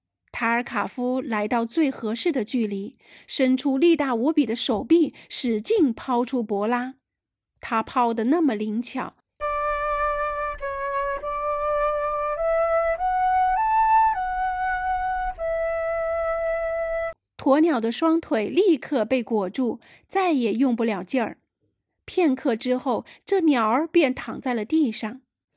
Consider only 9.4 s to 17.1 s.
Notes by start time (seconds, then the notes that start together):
9.40 D5
10.60 C#5
11.21 D5
12.36 E5
12.97 F#5
13.56 A5
14.14 F#5
15.37 E5